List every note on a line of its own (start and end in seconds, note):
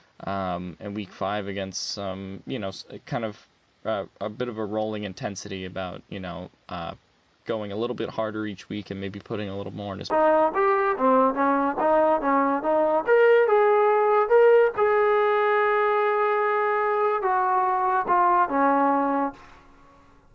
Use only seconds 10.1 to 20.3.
10.10 10.52 D#4
10.54 10.96 G4
10.97 11.34 C4
11.34 11.76 C#4
11.79 12.21 D#4
12.21 12.62 C#4
12.62 13.04 D#4
13.06 13.47 A#4
13.47 14.28 G#4
14.28 14.70 A#4
14.77 17.22 G#4
17.22 18.06 F#4
18.07 18.49 F4
18.49 19.33 C#4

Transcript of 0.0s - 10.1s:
um, and week five against some, you know, kind of uh, a bit of a rolling intensity about you know uh, going a little bit harder each week and maybe putting a little more on his